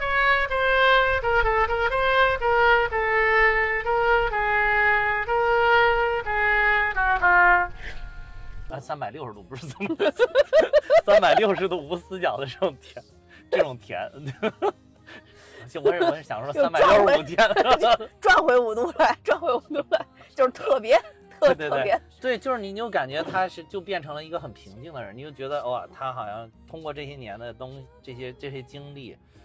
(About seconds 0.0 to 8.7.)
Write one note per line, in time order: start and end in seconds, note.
0.00 0.48 C#5
0.49 1.21 C5
1.22 1.43 A#4
1.43 1.67 A4
1.68 1.90 A#4
1.90 2.38 C5
2.40 2.88 A#4
2.91 3.84 A4
3.84 4.30 A#4
4.30 5.26 G#4
5.27 6.23 A#4
6.25 6.95 G#4
6.95 7.19 F#4
7.20 7.68 F4